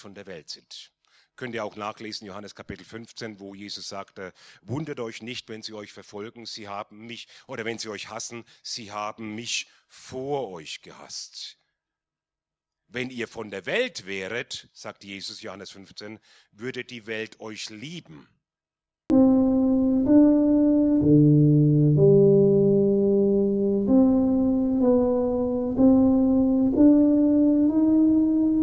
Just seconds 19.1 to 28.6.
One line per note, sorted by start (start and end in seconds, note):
19.10 20.05 C4
20.06 21.01 D4
21.01 21.96 D3
21.96 23.87 G3
23.87 24.80 C4
24.80 25.75 B3
25.77 26.72 C4
26.76 27.68 D4
27.68 28.63 D#4